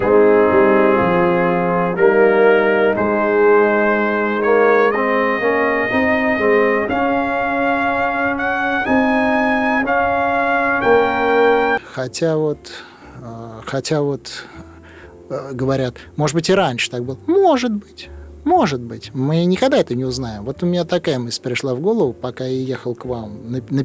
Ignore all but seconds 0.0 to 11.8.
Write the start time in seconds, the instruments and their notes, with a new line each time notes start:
0.00 tuba G#3, trombone C4, horn D#4, trumpet G#4
0.51 tuba G3
0.94 tuba F3, horn F4
1.95 tuba G3, trombone A#3, horn D#4, trumpet A#4
2.94 trombone G#3, tuba G#3, trumpet C5
4.42 trombone A#3, trumpet C#5
4.91 trombone C4, horn G#4, trumpet D#5
5.40 tuba A#3, trombone C#4
5.90 tuba C4, trombone D#4
6.37 tuba G#3, trombone C4
6.88 tuba C#4, trombone C#4, trumpet F5
8.37 trumpet F#5
8.84 tuba C4, trombone D#4, trumpet G#5
9.82 tuba C#4, trombone C#4, trumpet F5
10.81 tuba A#3, horn A#4, trumpet G5